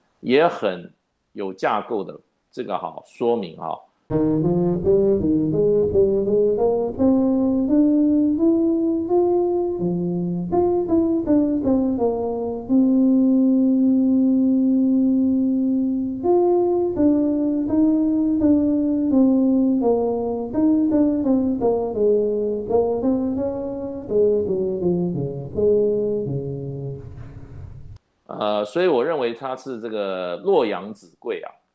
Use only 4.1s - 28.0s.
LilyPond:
\new Staff \with { instrumentName = "tuba" } { \time 4/4 \tempo 4 = 84 dis8 f8 g8 dis8 gis8 g8 gis8 ais8 | c'4 d'4 e'4 f'4 | f4 f'8 e'8 d'8 c'8 ais4 | c'1~ |
c'4 f'4 d'4 dis'4 | d'4 c'4 ais4 dis'8 d'8 | c'8 ais8 gis4 ais8 c'8 cis'4 | gis8 fis8 f8 cis8 gis4 cis4 | }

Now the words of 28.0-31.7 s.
呃，所以我认为他是这个洛阳纸贵啊，